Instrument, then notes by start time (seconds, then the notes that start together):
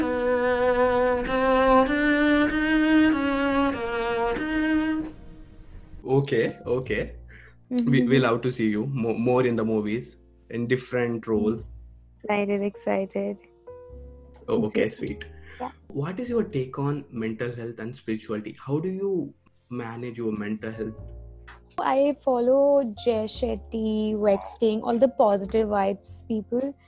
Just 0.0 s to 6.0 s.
cello
0.00 B3
1.27 C4
1.86 D4
2.49 D#4
3.12 C#4
3.73 A#3
4.37 D#4